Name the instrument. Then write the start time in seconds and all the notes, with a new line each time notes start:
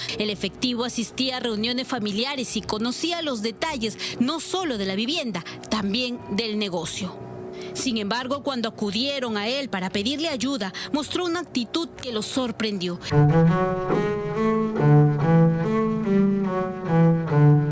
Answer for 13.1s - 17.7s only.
double bass
13.11 D3
13.30 E3
13.48 F#3
13.93 G#3
14.35 A3
14.79 D3
15.22 E3
15.63 A3
16.04 G3
16.45 F#3
16.87 E3
17.30 D3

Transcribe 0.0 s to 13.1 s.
El efectivo asistía a reuniones familiares y conocía los detalles no solo de la vivienda, también del negocio. Sin embargo, cuando acudieron a él para pedirle ayuda, mostró una actitud que los sorprendió.